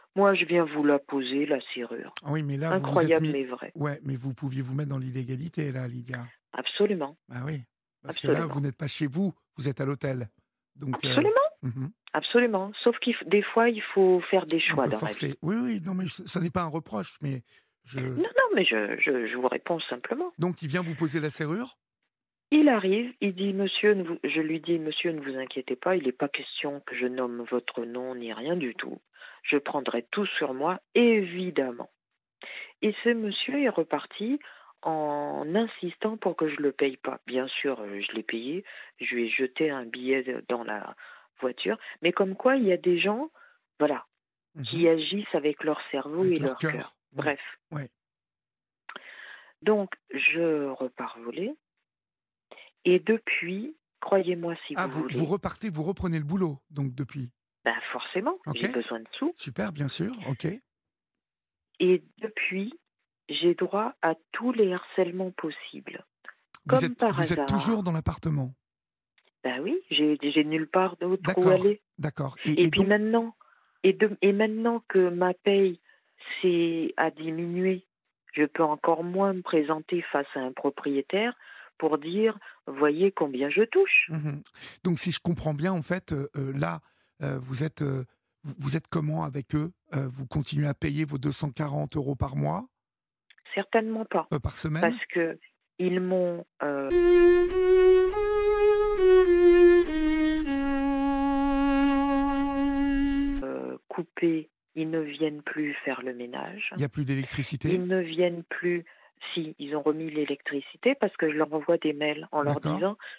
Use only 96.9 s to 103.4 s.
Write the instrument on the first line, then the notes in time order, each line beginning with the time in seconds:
viola
96.90 F4
97.50 F#4
98.12 G#4
98.98 F#4
99.25 F4
99.87 D#4
100.45 C#4